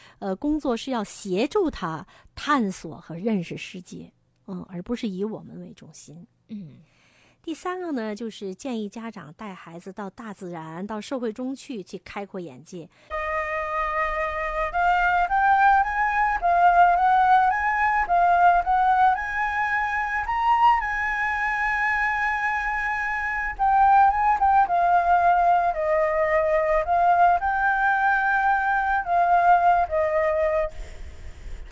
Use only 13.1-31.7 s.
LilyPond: \new Staff \with { instrumentName = "flute" } { \time 4/4 \tempo 4 = 109 dis''2. f''4 | g''4 gis''4 f''4 fis''4 | gis''4 f''4 fis''4 gis''4~ | gis''4 ais''4 gis''2~ |
gis''2. g''4 | gis''8 g''8 f''2 dis''4~ | dis''4 f''4 g''2~ | g''4 f''4. dis''4. | }